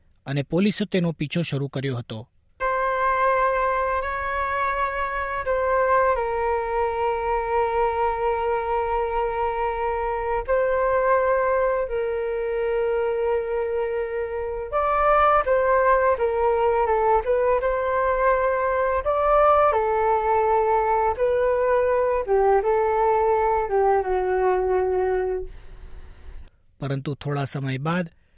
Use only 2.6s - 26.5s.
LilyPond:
\new Staff \with { instrumentName = "flute" } { \time 4/4 \tempo 4 = 84 c''2 cis''2 | c''4 ais'2.~ | ais'2. c''4~ | c''4 ais'2.~ |
ais'4 d''4 c''4 ais'4 | a'8 b'8 c''2 d''4 | a'2 b'4. g'8 | a'4. g'8 fis'2 | }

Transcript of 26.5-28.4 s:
પરંતુ થોડા સમય બાદ